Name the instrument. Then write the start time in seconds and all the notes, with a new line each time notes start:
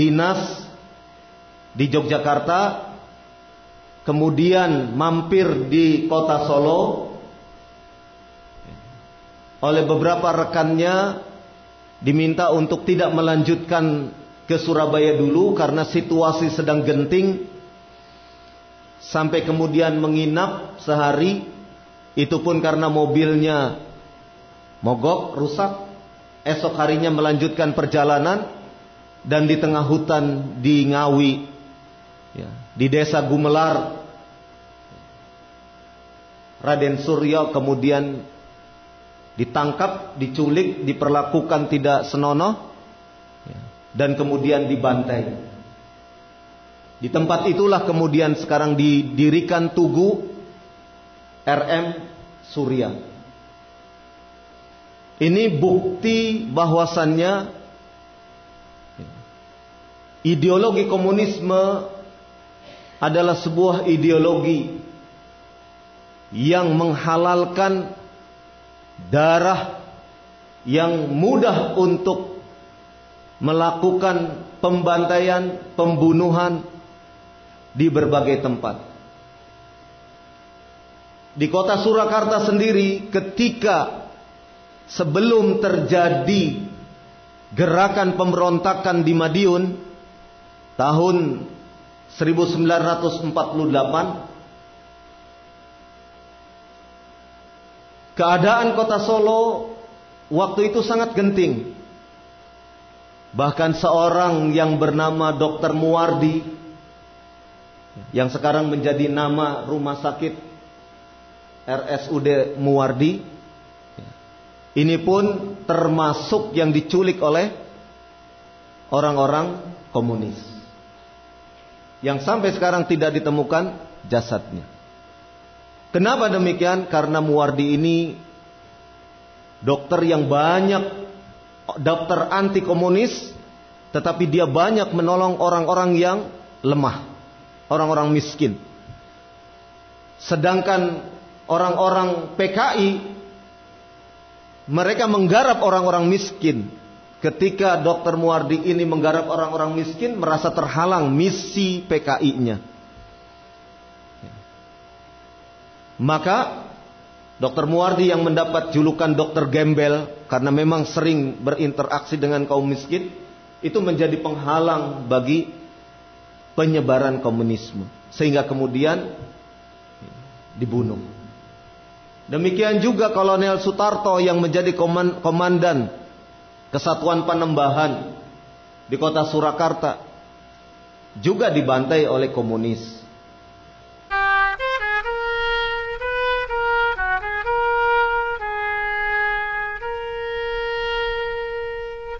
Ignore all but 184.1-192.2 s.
oboe
184.10 G4
184.59 C5
184.79 G#4
185.04 A#4
186.00 B4
186.49 A#4
186.96 F#4
187.20 G#4
187.44 A#4
188.39 G#4
189.80 A#4